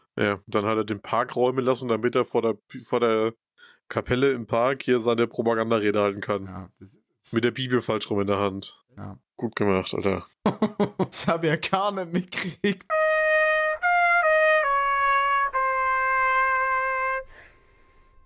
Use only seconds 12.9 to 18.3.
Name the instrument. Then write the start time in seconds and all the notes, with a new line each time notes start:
trumpet
12.90 D#5
13.82 F5
14.22 D#5
14.63 C#5
15.53 C5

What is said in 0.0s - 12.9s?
Ja, dann hat er den Park räumen lassen, damit er vor der, vor der Kapelle im Park hier seine Propagandarede halten kann. Ja, Mit der Bibel falsch rum in der Hand. ja. Gut gemacht, Alter. Das habe ich ja gar nicht mitgekriegt.